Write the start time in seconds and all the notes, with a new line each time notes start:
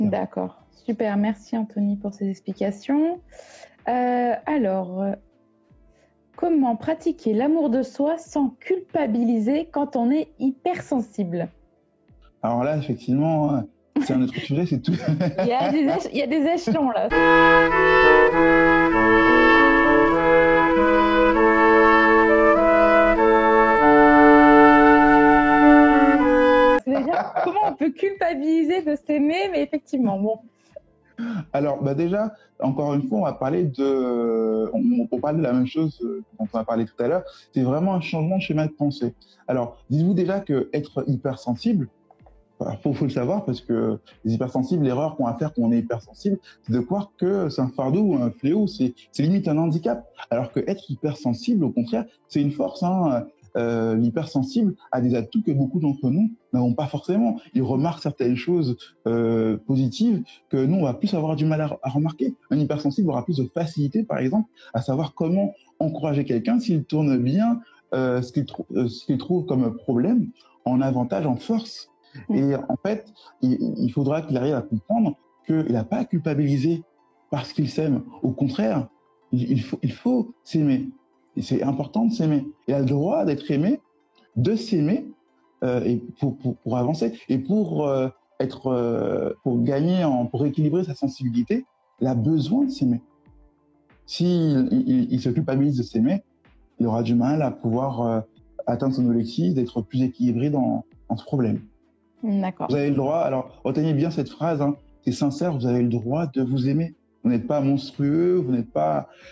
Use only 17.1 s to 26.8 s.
17.10 E3 E4 G#4 B4
17.69 F#4 A4
18.01 D#3
18.31 E3 E4 G#4
18.90 A2 A4 C#5
19.24 B2
19.51 C#3
19.81 D3
20.08 E3 G#4
20.17 B4
20.74 G#3 B4
21.33 A3 A4 C#5
22.28 D5
22.55 G#3 B4 E5
23.16 A3 A4 C#5
23.76 D3 D4 F#5
25.60 D4
25.90 C#4
26.18 B3 B4 G#5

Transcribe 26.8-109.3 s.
C'est-à-dire comment on peut culpabiliser de s'aimer, mais effectivement, bon. Alors, bah déjà, encore une fois, on va parler de, on, on parle de la même chose dont on a parlé tout à l'heure. C'est vraiment un changement de schéma de pensée. Alors, dites-vous déjà que être hypersensible, il faut, faut, le savoir parce que les hypersensibles, l'erreur qu'on va faire quand on est hypersensible, c'est de croire que c'est un fardeau ou un fléau, c'est limite un handicap. Alors que être hypersensible, au contraire, c'est une force. Hein euh, l'hypersensible a des atouts que beaucoup d'entre nous n'avons pas forcément. Il remarque certaines choses euh, positives que nous, on va plus avoir du mal à, à, remarquer. Un hypersensible aura plus de facilité, par exemple, à savoir comment encourager quelqu'un s'il tourne bien euh, ce qu'il trou euh, qu trouve comme problème en avantage, en force. Mmh. Et en fait, il, il faudra qu'il arrive à comprendre qu'il n'a pas à culpabiliser parce qu'il s'aime. Au contraire, il, il faut, il faut s'aimer c'est important de s'aimer. Il a le droit d'être aimé, de s'aimer euh, et pour, pour, pour, avancer et pour euh, être euh, pour gagner en pour équilibrer sa sensibilité, il a besoin de s'aimer. S'il il, il, se culpabilise de s'aimer, il aura du mal à pouvoir atteindre son objectif, d'être plus équilibré dans, dans ce problème. D'accord. Vous avez le droit. Alors retenez bien cette phrase. Hein, c'est sincère. Vous avez le droit de vous aimer. Vous n'êtes pas monstrueux, vous n'êtes pas,